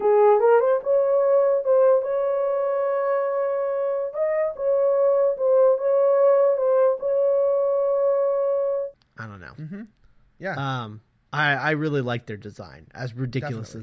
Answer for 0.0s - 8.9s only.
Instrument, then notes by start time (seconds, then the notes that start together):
horn
0.00 G#4
0.39 A#4
0.60 C5
0.83 C#5
1.63 C5
2.02 C#5
4.13 D#5
4.55 C#5
5.37 C5
5.78 C#5
6.57 C5
6.99 C#5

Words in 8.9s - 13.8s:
I don't know. Yeah, Um, I I really like their design as ridiculous Definitely.